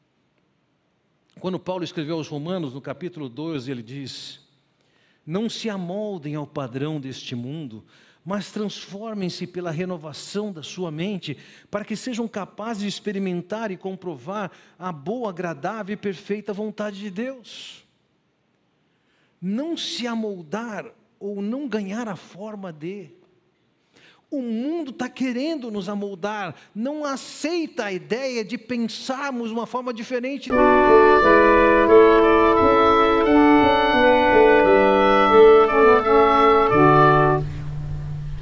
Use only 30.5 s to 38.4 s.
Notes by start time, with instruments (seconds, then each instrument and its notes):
30.50 tuba B3, saxophone D4, clarinet F#4, oboe D5
30.86 tuba A3
31.20 tuba G#3, saxophone E4, clarinet B4
31.87 tuba A3, clarinet A4, oboe C#5
32.22 oboe D5
32.55 tuba C#4, oboe E5
33.25 tuba D4, saxophone D4, oboe F#5
33.62 tuba C#4
33.93 tuba B3, clarinet B4
34.32 tuba A3
34.63 tuba G3, oboe E5
35.29 tuba A3, clarinet A4
35.67 saxophone C#4, oboe D5
35.83 saxophone B3
36.03 saxophone C#4, oboe E5
36.69 tuba D3, saxophone F#4, oboe D5